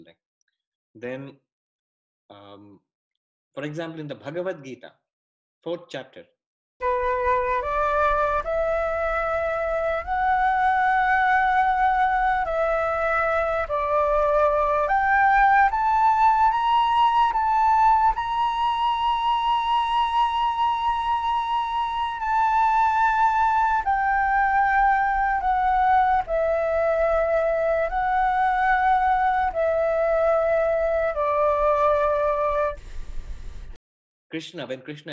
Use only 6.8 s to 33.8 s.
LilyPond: \new Staff \with { instrumentName = "flute" } { \time 4/4 \tempo 4 = 74 b'4 d''4 e''2 | fis''2. e''4~ | e''8 d''4. g''4 a''4 | ais''4 a''4 ais''2~ |
ais''2. a''4~ | a''4 g''2 fis''4 | e''2 fis''2 | e''2 d''2 | }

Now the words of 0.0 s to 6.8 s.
then. Then, um, for example, in the Bhagavad Gita, fourth chapter,